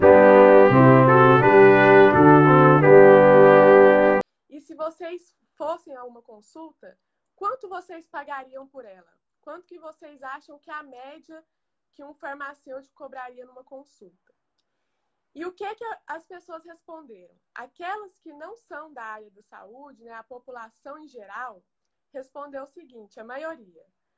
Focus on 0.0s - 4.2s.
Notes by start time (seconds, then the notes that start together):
0.00 G3 B3 D4 G4
0.69 C3 C4 E4
1.06 F#4 A4
1.39 G3 D4 G4 B4
2.11 D3 F#4 A4
2.46 C4
2.80 G3 B3 D4 G4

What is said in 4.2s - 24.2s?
E se vocês fossem a uma consulta, quanto vocês pagariam por ela? Quanto que vocês acham que é a média que um farmacêutico cobraria numa consulta? E o que, que as pessoas responderam? Aquelas que não são da área da saúde, né, a população em geral, respondeu o seguinte: a maioria.